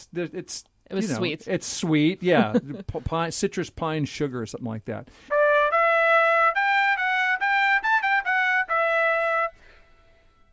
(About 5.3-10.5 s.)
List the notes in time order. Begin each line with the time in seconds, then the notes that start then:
5.30 D5
5.71 E5
6.54 G5
6.97 F#5
7.40 G5
7.82 A5
8.02 G5
8.25 F#5
8.68 E5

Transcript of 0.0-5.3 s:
It's it was you know, sweet. It's sweet. Yeah, pine, citrus, pine, sugar, or something like that.